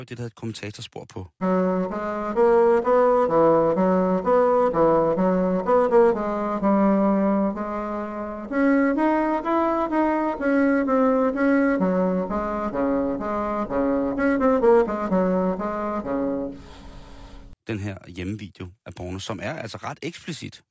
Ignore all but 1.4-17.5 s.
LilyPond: \new Staff \with { instrumentName = "bassoon" } { \time 4/4 \tempo 4 = 127 fis4 gis4 ais4 b4 | e4 fis4 b4 e4 | fis4 b8 ais8 gis4 g4~ | g4 gis2 cis'4 |
dis'4 e'4 dis'4 cis'4 | c'4 cis'4 fis4 gis4 | cis4 gis4 cis4 cis'8 c'8 | ais8 gis8 fis4 gis4 cis4 | }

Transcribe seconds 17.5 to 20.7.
den her hjemmevideo af porno, som er altså ret eksplicit.